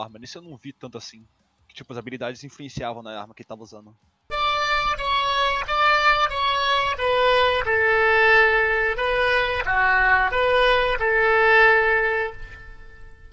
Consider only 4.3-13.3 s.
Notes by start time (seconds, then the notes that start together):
4.30 D5
4.97 C#5
5.67 D5
6.29 C#5
6.98 B4
7.65 A4
8.97 B4
9.65 F#4
10.31 B4
10.99 A4